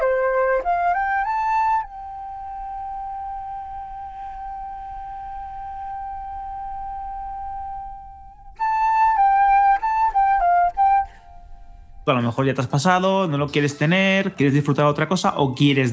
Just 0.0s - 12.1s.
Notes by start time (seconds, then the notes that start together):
0.00 C5
0.64 F5
0.94 G5
1.24 A5
1.82 G5
8.59 A5
9.17 G5
9.81 A5
10.13 G5
10.40 F5
10.76 G5